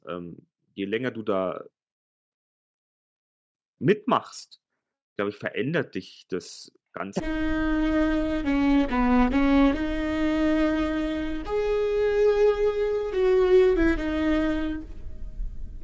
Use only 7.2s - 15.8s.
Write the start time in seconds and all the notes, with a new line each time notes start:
7.20 D#4
8.44 C#4
8.89 B3
9.31 C#4
9.74 D#4
11.45 G#4
13.12 F#4
13.76 E4
13.97 D#4